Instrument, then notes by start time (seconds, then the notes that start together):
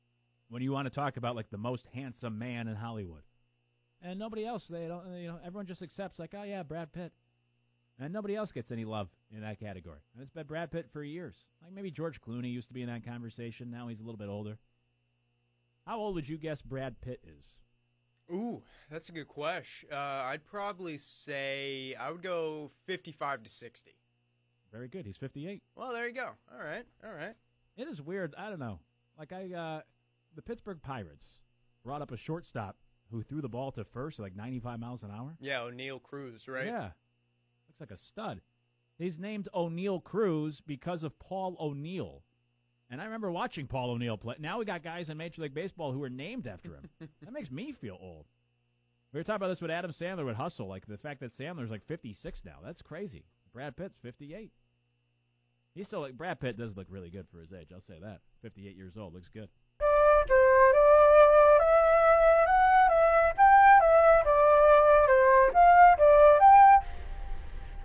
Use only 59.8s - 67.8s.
flute
59.80 D5
60.29 C5
60.72 D5
61.59 E5
62.45 F#5
62.88 E5
63.37 G5
63.80 E5
64.24 D5
65.07 C5
65.53 F5
65.98 D5
66.39 G5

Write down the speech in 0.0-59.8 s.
when you want to talk about like the most handsome man in Hollywood. And nobody else, they don't, you know, everyone just accepts like, oh yeah, Brad Pitt, and nobody else gets any love in that category. And it's been Brad Pitt for years. Like maybe George Clooney used to be in that conversation. Now he's a little bit older. How old would you guess Brad Pitt is? Ooh, that's a good question. Uh, I'd probably say I would go 55 to 60. Very good. He's 58. Well, there you go. All right, all right. It is weird. I don't know. Like I, uh, the Pittsburgh Pirates brought up a shortstop who threw the ball to first at like 95 miles an hour. Yeah, Oneil Cruz, right? Yeah, looks like a stud. He's named Oneil Cruz because of Paul O'Neill, And I remember watching Paul O'Neill play. Now we got guys in Major League Baseball who are named after him. that makes me feel old. We were talking about this with Adam Sandler with Hustle, like the fact that Sandler's like 56 now. That's crazy. Brad Pitt's 58. He's still like Brad Pitt does look really good for his age. I'll say that. 58 years old, looks good.